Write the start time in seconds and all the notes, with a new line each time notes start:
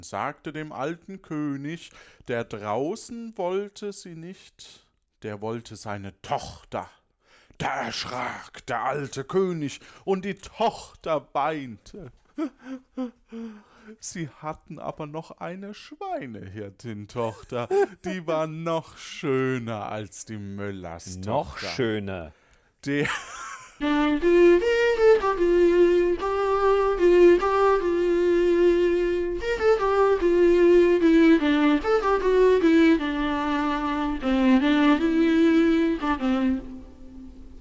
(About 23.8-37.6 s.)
23.80 D4
24.22 F4
24.61 A#4
24.98 A4
25.21 G4
25.37 F4
26.20 G4
26.98 F4
27.40 G4
27.80 F4
29.41 A#4
29.59 A4
29.78 G4
30.20 F4
31.00 E4
31.39 D4
31.83 A4
32.01 G4
32.20 F#4
32.61 E4
32.98 D4
34.22 C4
34.60 D4
34.98 E4
36.01 D4
36.18 C4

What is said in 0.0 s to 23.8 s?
sagte dem alten König, der draußen wollte sie nicht, der wollte seine Tochter. Da erschrak der alte König und die Tochter weinte. Sie hatten aber noch eine Schweinehirtin-Tochter, die war noch schöner als die Müllers Noch schöner. Der,